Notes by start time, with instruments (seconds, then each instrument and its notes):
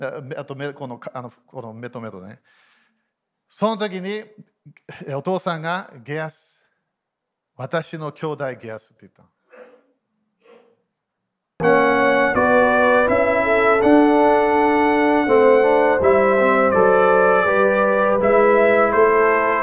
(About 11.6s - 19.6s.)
11.60 tuba A#3, trombone C#4, horn C#5, trumpet F#5
12.34 tuba B3, trombone F#4, horn B4, trumpet D5
13.06 tuba C#4, trombone E4, trumpet E5
13.43 horn A4
13.82 tuba D4, trombone D4, trumpet F#5
15.26 tuba A3, trombone C4, horn C5
15.62 trombone D4
16.00 tuba G3, trombone E4, trumpet E5
16.39 trombone C4
16.71 tuba F#3, trombone A4, trumpet D5
17.44 tuba G3, trombone G4, horn B4
18.20 tuba G#3, trombone E4, trumpet E5
18.92 tuba A3, horn A4, trumpet C5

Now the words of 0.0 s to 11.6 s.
あとこのあのこの目と目とね。その時にお父さんがゲアス、私の兄弟ゲアスって言ったの。